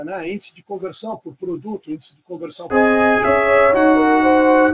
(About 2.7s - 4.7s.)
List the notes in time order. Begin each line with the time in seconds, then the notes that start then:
2.70 C4 G#4 D#5 G#5
3.23 C#4 C#5 E5
3.72 D#4 F#4 F#5
3.96 A#4
4.22 C5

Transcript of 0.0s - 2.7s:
né, índice de conversão por produto, índice de conversão